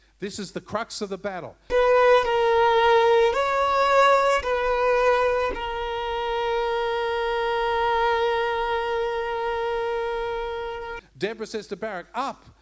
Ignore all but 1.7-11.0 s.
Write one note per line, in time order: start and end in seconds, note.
1.70 2.25 B4
2.25 3.33 A#4
3.33 4.42 C#5
4.42 5.51 B4
5.54 10.99 A#4